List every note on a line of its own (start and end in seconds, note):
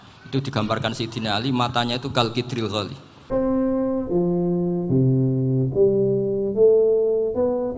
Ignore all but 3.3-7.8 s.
3.30 4.09 C4
4.09 4.89 F3
4.89 5.70 C3
5.74 6.54 G3
6.54 7.34 A3
7.34 7.75 B3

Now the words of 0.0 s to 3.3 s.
Itu digambarkan Sidin Ali matanya itu kalkidril kali